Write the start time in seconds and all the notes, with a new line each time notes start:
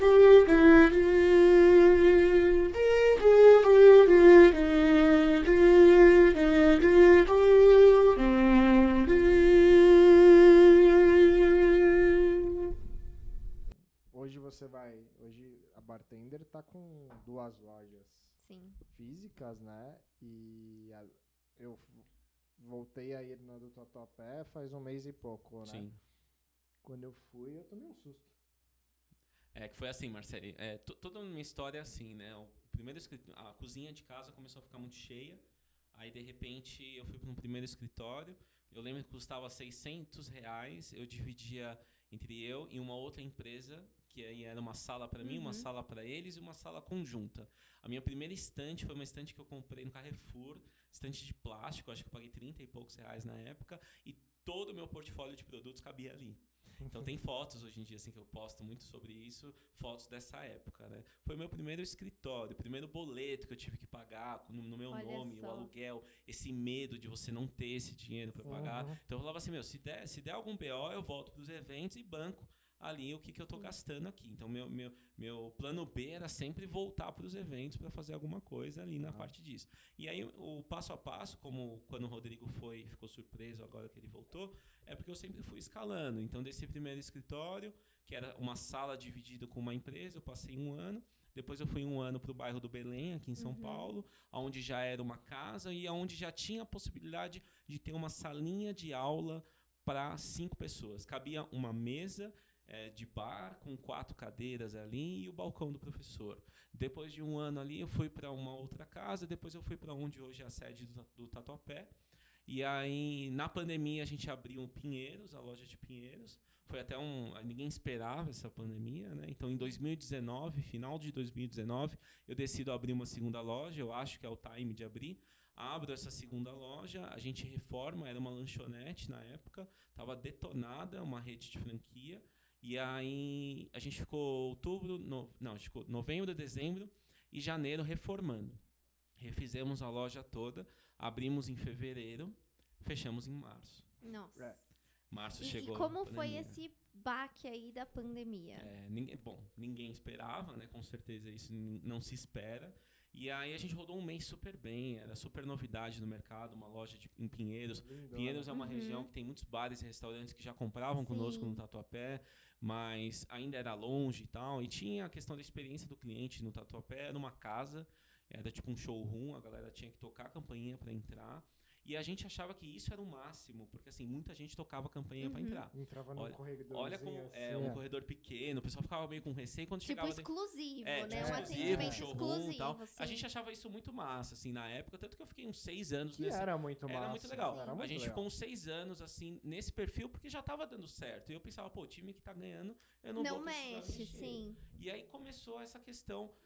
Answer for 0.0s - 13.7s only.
0.00 G4
0.46 E4
0.91 F4
2.74 A#4
3.19 G#4
3.63 G4
4.07 F4
4.52 D#4
5.45 F4
6.35 D#4
6.81 F4
7.26 G4
8.17 C4
9.07 F4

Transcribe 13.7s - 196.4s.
hoje você vai... Hoje a Bartender tá com duas lojas Sim. físicas, né? E a- eu voltei a ir na do Tatuapé faz um mês e pouco, né? Sim. Quando eu fui, eu tomei um susto. É que foi assim, Marcelo. É, to- toda a minha história é assim, né? O primeiro a cozinha de casa começou a ficar muito cheia. Aí, de repente, eu fui para um primeiro escritório. Eu lembro que custava 600 reais. Eu dividia entre eu e uma outra empresa, que aí era uma sala para mim, uma Uhum. sala para eles e uma sala conjunta. A minha primeira estante foi uma estante que eu comprei no Carrefour, estante de plástico, acho que eu paguei 30 e poucos reais na época, e todo o meu portfólio de produtos cabia ali. Então tem fotos hoje em dia assim que eu posto muito sobre isso, fotos dessa época, né? Foi meu primeiro escritório, primeiro boleto que eu tive que pagar no, no meu Olha nome, só. o aluguel, esse medo de você não ter esse dinheiro para pagar. Então eu falava assim, meu, se der, se der algum BO, eu volto para os eventos e banco ali o que, que eu Sim. gastando aqui. Então meu, meu, meu plano B era sempre voltar para os eventos para fazer alguma coisa ali na Ah. parte disso. E aí o passo a passo, como quando o Rodrigo foi, ficou surpreso agora que ele voltou, é porque eu sempre fui escalando. Então desse primeiro escritório, que era uma sala dividida com uma empresa, eu passei um ano. Depois eu fui um ano para o bairro do Belém, aqui em São Uhum. Paulo, onde já era uma casa e onde já tinha a possibilidade de ter uma salinha de aula para cinco pessoas. Cabia uma mesa eh, de bar com quatro cadeiras ali e o balcão do professor. Depois de um ano ali, eu fui para uma outra casa. Depois eu fui para onde hoje é a sede do, do Tatuapé. E aí, na pandemia, a gente abriu o Pinheiros, a loja de Pinheiros. Foi até um. Ninguém esperava essa pandemia, né? Então, em 2019, final de 2019, eu decido abrir uma segunda loja. Eu acho que é o time de abrir. Abro essa segunda loja, a gente reforma, era uma lanchonete na época, estava detonada, uma rede de franquia. E aí a gente ficou outubro, no- não, a gente ficou novembro, dezembro e janeiro reformando. Refizemos a loja toda, abrimos em fevereiro, fechamos em março. Nossa. É. Março E, chegou. e como foi esse baque aí da pandemia? É, ninguém, bom, ninguém esperava, né? Com certeza isso não se espera. E aí a gente rodou um mês super bem, era super novidade no mercado, uma loja de, em Pinheiros. Lindona. Pinheiros é uma Uhum. região que tem muitos bares e restaurantes que já compravam conosco Sim. no Tatuapé, mas ainda era longe e tal. E tinha a questão da experiência do cliente no Tatuapé, era uma casa, era tipo um showroom, a galera tinha que tocar a campainha para entrar. E a gente achava que isso era o máximo, porque assim, muita gente tocava a campainha para Uhum. entrar. Entrava no Olha- corredor. Olha como é um corredor pequeno, o pessoal ficava meio com receio quando Tipo chegava dentro- exclusivo, é, né? tipo, um exclusivo, atendimento showroom e tal. A assim. gente achava isso muito massa, assim, na época, tanto que eu fiquei uns seis anos Que nesse, era muito massa. era muito legal. Era a muito gente legal. ficou uns seis anos, assim, nesse perfil, porque já tava dando certo. E eu pensava, pô, o time que tá ganhando, eu não, Não, vou mexe, mexer. sim. E aí começou essa questão.